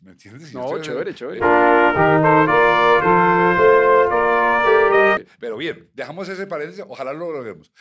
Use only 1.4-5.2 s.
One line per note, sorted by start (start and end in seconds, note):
1.40 1.92 A#3
1.40 1.95 D4
1.40 1.93 F4
1.40 2.22 A#4
1.93 2.47 D#3
1.93 2.45 D#4
1.93 2.20 G4
2.21 2.48 A4
2.21 2.47 C5
2.45 3.01 A#3
2.45 4.61 F4
2.45 3.01 A#4
2.45 3.01 D5
3.01 3.57 F3
3.01 3.55 A4
3.01 4.09 C5
3.55 4.10 A3
3.55 4.09 C5
4.09 4.64 A#3
4.09 5.17 A#4
4.09 4.91 D5
4.64 4.89 A3
4.64 5.17 G4
4.89 5.16 G3
4.89 5.17 D#5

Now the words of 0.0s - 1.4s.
¿Me entiendes? Y No, estoy- chévere, chévere.